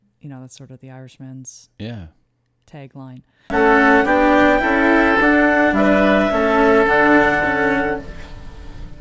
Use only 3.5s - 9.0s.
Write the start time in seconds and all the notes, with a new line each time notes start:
3.50 A3 C#4 A4 F#5
4.04 B3 D4 G4 G5
4.59 C#4 E4 A4
5.19 D4 F#5
5.72 G3 B4 E5
6.31 A3 C#4 A4
6.85 D3 D4 F#5
7.43 C#4